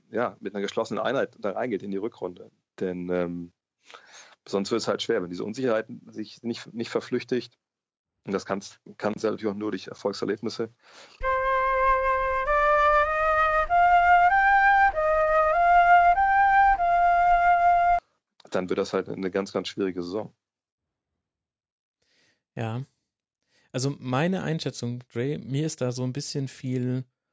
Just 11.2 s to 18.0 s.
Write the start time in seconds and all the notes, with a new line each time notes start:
11.22 C5
12.46 D5
13.04 D#5
13.69 F5
14.29 G5
14.93 D#5
15.52 F5
16.15 G5
16.77 F5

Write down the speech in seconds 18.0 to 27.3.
Dann wird das halt eine ganz, ganz schwierige Saison. Ja. Also meine Einschätzung, Dre, mir ist da so ein bisschen viel